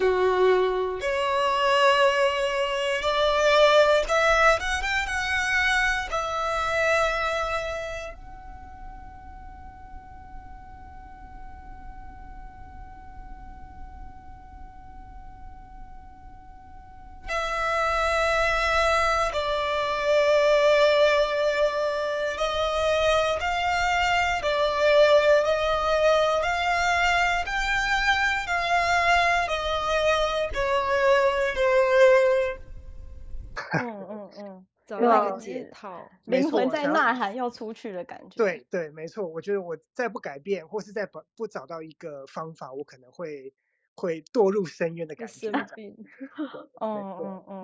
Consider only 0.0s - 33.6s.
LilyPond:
\new Staff \with { instrumentName = "violin" } { \time 4/4 \tempo 4 = 59 fis'4 cis''2 d''4 | e''8 fis''16 g''16 fis''4 e''2 | fis''1~ | fis''1~ |
fis''4 e''2 d''4~ | d''2 dis''4 f''4 | d''4 dis''4 f''4 g''4 | f''4 dis''4 cis''4 c''4 | }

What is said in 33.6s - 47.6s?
嗯 嗯嗯，找到一个解套，灵魂在呐喊要出去的感觉。对对，没错，我觉得我再不改变，或是再不不找到一个方法，我可能会。会堕入深渊的感觉。生 病。哦哦哦。